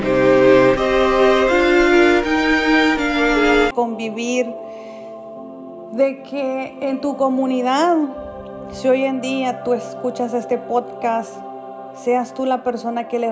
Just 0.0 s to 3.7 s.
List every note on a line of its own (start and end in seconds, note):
0.00 0.74 C3
0.00 0.75 D#4
0.00 0.77 G4
0.00 0.76 C5
0.74 1.48 C4
0.74 1.49 G4
0.74 1.89 C5
0.74 1.48 D#5
1.48 2.23 D4
1.48 2.23 F4
1.48 2.22 F5
1.90 3.34 A#4
2.24 2.96 D#4
2.24 2.98 G5
2.96 3.70 A#3
2.96 3.70 D4
2.96 3.71 F5
3.34 3.71 G#4